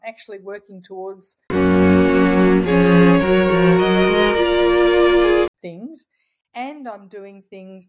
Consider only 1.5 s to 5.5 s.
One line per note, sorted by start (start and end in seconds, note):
1.50 2.08 F#2
1.50 2.67 A#3
1.50 2.64 C#4
1.50 2.63 F#4
2.08 2.63 F#3
2.63 3.20 F3
2.63 3.23 C#4
2.63 3.20 G#4
2.63 3.79 C#5
3.20 3.49 F#3
3.20 4.36 F#4
3.20 5.18 A#4
3.51 3.79 F3
3.79 4.07 F#3
3.79 4.34 D#5
4.07 4.34 G#3
4.34 5.47 A#3
4.34 5.48 F4
4.34 5.48 D5
5.22 5.48 G#4